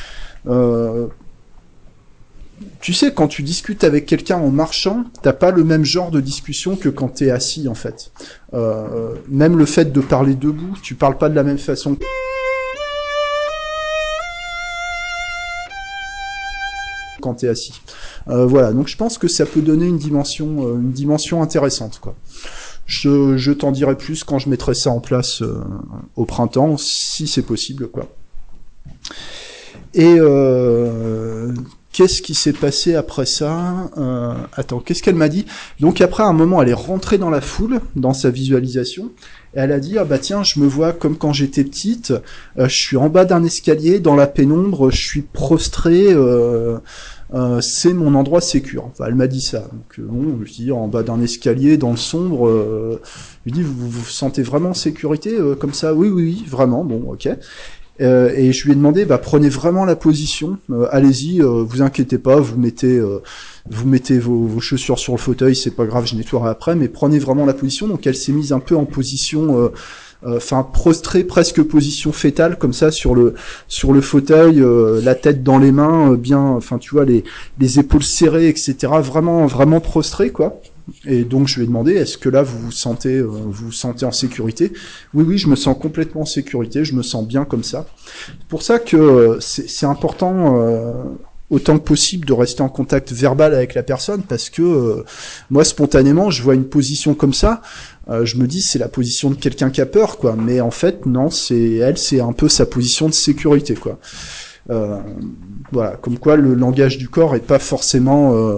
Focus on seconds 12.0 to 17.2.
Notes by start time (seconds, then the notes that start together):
12.02 C5
12.75 D5
13.48 D#5
14.20 F5
15.69 G5